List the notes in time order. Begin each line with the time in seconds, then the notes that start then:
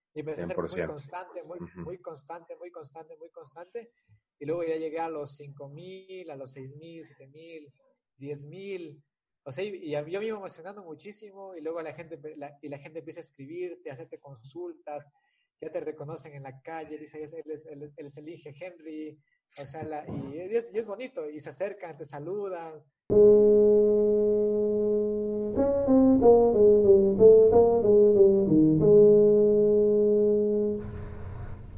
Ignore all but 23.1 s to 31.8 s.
23.10 G#3
25.56 C#4
25.86 C4
26.21 A#3
26.53 G#3
26.84 G3
27.18 A3
27.51 A#3
27.82 G#3
28.15 G3
28.47 D#3
28.80 G#3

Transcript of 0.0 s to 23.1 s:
Y empecé a ser muy constante, muy, muy constante, muy constante, muy constante. Y luego ya llegué a los 5.000, a los 6.000, 7.000, 10.000. O sea, y, yo me iba emocionando muchísimo y luego la gente, y la gente empieza a escribirte, a hacerte consultas, ya te reconocen en la calle, dice, él es, él es, él es el Henry, o sea, y, es, y, es, bonito, y se acercan, te saludan.